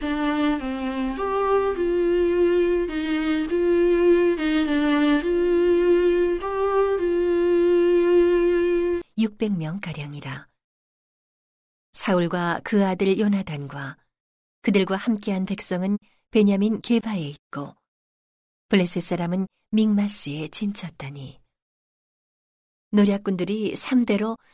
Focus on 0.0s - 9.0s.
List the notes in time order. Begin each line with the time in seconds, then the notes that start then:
0.01 D4
0.59 C4
1.17 G4
1.75 F4
2.88 D#4
3.50 F4
4.37 D#4
4.66 D4
5.22 F4
6.41 G4
6.98 F4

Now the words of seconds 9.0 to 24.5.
600명 가량이라. 사울과 그 아들 요나단과 그들과 함께한 백성은 베냐민 게바에 있고 블레셋 사람은 믹마스에 진쳤더니 노략군들이 3대로